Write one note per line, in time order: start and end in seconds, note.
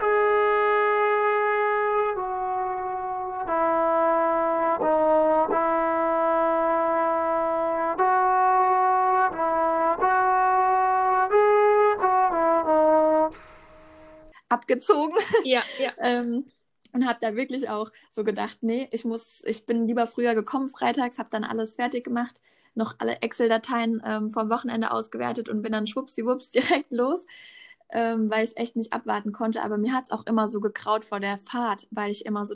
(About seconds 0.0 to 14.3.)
0.00 2.15 G#4
2.15 3.47 F#4
3.47 4.80 E4
4.82 5.48 D#4
5.51 7.98 E4
7.98 9.31 F#4
9.32 9.98 E4
10.00 11.30 F#4
11.30 11.97 G#4
12.01 12.31 F#4
12.31 12.64 E4
12.64 13.31 D#4